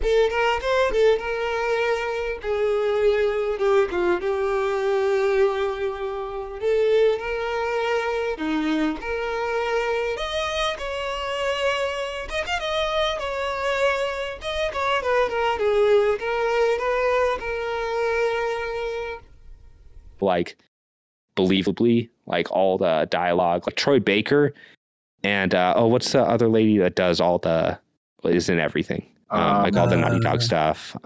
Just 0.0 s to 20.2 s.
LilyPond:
\new Staff \with { instrumentName = "violin" } { \time 4/4 \tempo 4 = 100 a'8 ais'8 c''8 a'8 ais'2 | gis'2 g'8 f'8 g'4~ | g'2. a'4 | ais'2 dis'4 ais'4~ |
ais'4 dis''4 cis''2~ | cis''8 dis''16 f''16 dis''4 cis''2 | dis''8 cis''8 b'8 ais'8 gis'4 ais'4 | b'4 ais'2. | }